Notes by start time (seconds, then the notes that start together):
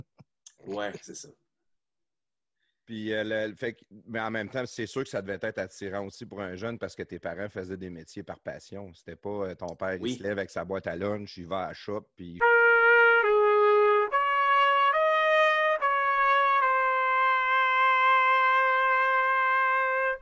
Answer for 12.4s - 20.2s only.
12.40 A#4
13.23 G#4
14.11 C#5
14.92 D#5
15.80 C#5
16.61 C5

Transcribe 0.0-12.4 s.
Ouais, c'est ça. Puis, euh, le- fait que- mais en même temps, c'est sûr que ça devait être attirant aussi pour un jeune parce que tes parents faisaient des métiers par passion. C'était pas euh, ton père, Oui. il se lève avec sa boîte à lunch, il va à la shop, puis il